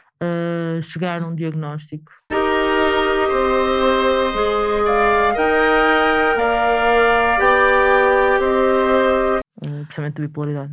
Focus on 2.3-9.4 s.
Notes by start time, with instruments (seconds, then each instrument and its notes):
2.30 bassoon D#4, clarinet G4, oboe A#4, flute D#5
3.28 bassoon C4, oboe C5
4.33 bassoon G#3, clarinet G#4
4.85 oboe D5, flute F5
5.34 bassoon D#4, clarinet A#4, oboe D#5, flute G5
6.35 bassoon A#3, oboe D5, flute F5
7.37 bassoon B3, clarinet G4, flute G5
8.38 bassoon C4, oboe C5, flute D#5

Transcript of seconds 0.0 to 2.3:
uh, chegar a um diagnóstico,